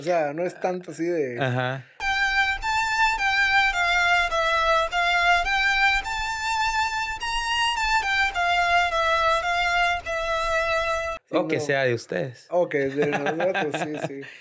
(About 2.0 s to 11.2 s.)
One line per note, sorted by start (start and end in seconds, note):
2.00 2.57 G5
2.62 3.18 A5
3.18 3.72 G5
3.72 4.29 F5
4.30 4.87 E5
4.91 5.44 F5
5.44 6.01 G5
6.04 7.18 A5
7.20 7.76 A#5
7.76 8.02 A5
8.02 8.31 G5
8.34 8.91 F5
8.91 9.42 E5
9.42 9.99 F5
10.05 11.17 E5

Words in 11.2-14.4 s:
o que sea de ustedes. O que de nosotros, sí, sí.